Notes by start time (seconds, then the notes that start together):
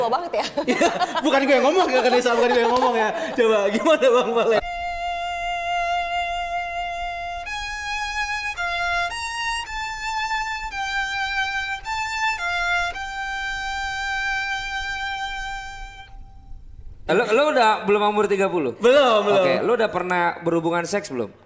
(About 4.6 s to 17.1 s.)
4.60 F5
7.45 G#5
8.56 F5
9.10 A#5
9.66 A5
10.70 G5
11.85 A5
12.38 F5
12.94 G5